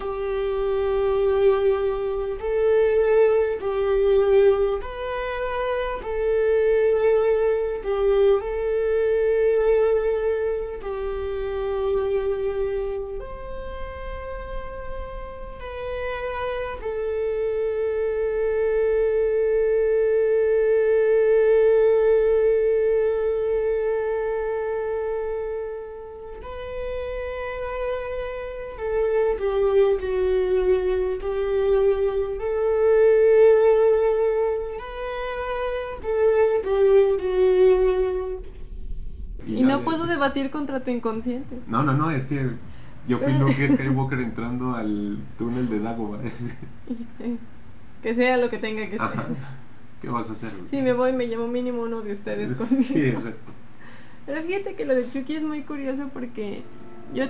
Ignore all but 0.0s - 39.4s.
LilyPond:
\new Staff \with { instrumentName = "viola" } { \time 4/4 \tempo 4 = 50 g'2 a'4 g'4 | b'4 a'4. g'8 a'4~ | a'4 g'2 c''4~ | c''4 b'4 a'2~ |
a'1~ | a'2 b'2 | a'8 g'8 fis'4 g'4 a'4~ | a'4 b'4 a'8 g'8 fis'4 | }